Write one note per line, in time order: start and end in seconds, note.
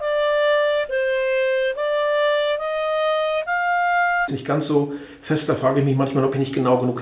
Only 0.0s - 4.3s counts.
0.00 0.86 D5
0.88 1.74 C5
1.75 2.58 D5
2.58 3.44 D#5
3.45 4.28 F5